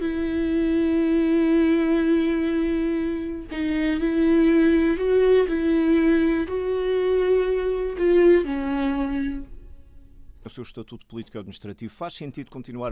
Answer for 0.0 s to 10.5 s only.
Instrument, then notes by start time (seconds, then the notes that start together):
viola
0.00 E4
3.51 D#4
4.00 E4
4.97 F#4
5.47 E4
6.47 F#4
7.97 F4
8.44 C#4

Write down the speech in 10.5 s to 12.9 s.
o seu estatuto político e administrativo, faz sentido continuar